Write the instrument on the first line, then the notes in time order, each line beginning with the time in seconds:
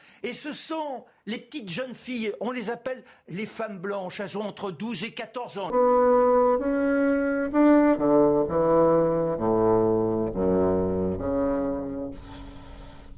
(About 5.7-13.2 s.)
bassoon
5.70 B3
6.58 C#4
7.52 D4
7.97 D3
8.48 E3
9.37 A2
10.34 F#2
11.18 C#3